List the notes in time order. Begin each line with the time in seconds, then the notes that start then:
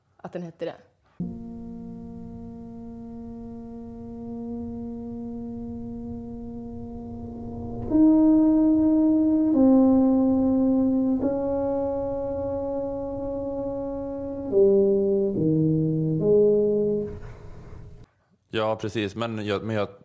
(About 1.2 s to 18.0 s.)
1.20 A#3
7.90 D#4
9.53 C4
11.21 C#4
14.51 G3
15.36 D#3
16.19 G#3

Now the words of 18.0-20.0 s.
Ja, precis. Men jag, men jag